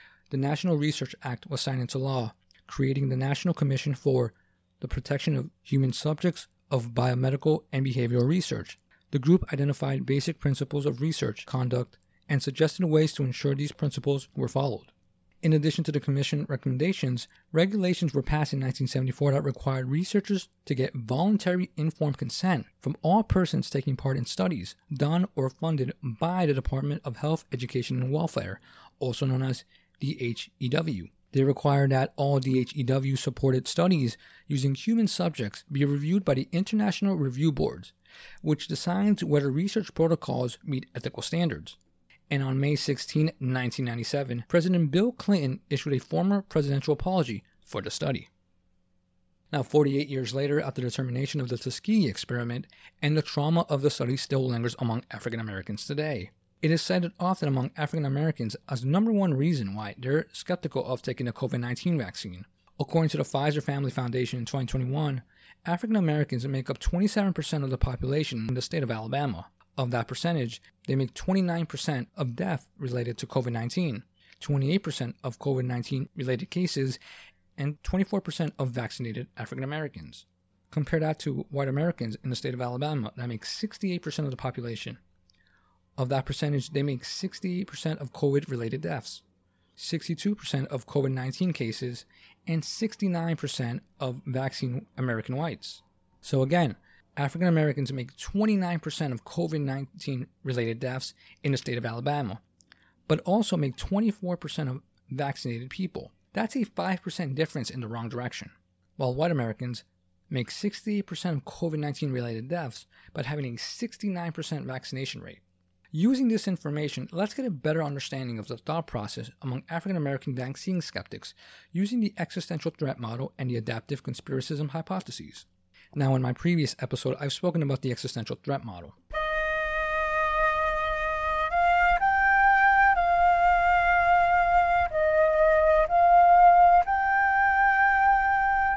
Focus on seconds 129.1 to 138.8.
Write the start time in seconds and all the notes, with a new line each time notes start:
129.12 D#5
131.50 F5
131.99 G5
132.95 F5
134.90 D#5
135.87 F5
136.85 G5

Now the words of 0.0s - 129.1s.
the National Research Act was signed into law, creating the National Commission for the Protection of Human Subjects of Biomedical and Behavioral Research. The group identified basic principles of research conduct and suggested ways to ensure these principles were followed. In addition to the Commission recommendations, regulations were passed in 1974 that required researchers to get voluntary informed consent from all persons taking part in studies done or funded by the Department of Health, Education, and Welfare, also known as DHEW. They require that all DHEW supported studies using human subjects be reviewed by the International Review Boards, which decides whether research protocols meet ethical standards and on May 16, 1997, President Bill Clinton issued a former presidential apology for the study. Now, 48 years later, after the termination of the Tuskegee experiment, and the trauma of the study still lingers among African Americans today. It is cited often among African Americans as the number one reason why they're skeptical of taking the COVID 19 vaccine. According to the Kaiser Family Foundation in 2021, African Americans make up 27% of the population in the state of Alabama, of that percentage, they make 29% of death related to COVID 19, 28% of COVID 19 related cases, and 24% of vaccinated African Americans. Compare that to white Americans in the state of Alabama, that make 68% of the population. Of that percentage, they make 68% of COVID related deaths, 62% of COVID 19 cases, and 69% of vaccine American whites. So, again, African Americans make 29% of COVID 19 related deaths in the state of Alabama, but also make 24% of vaccinated people. That's a 5% difference in the wrong direction. While white Americans make 68% of COVID 19 related deaths, but having a 69% vaccination rate. Using this information, let's get a better understanding of the thought process among African American vaccine skeptics using the existential threat model and the adaptive conspiracism hypotheses. Now, in my previous episode, I've spoken about the existential threat model.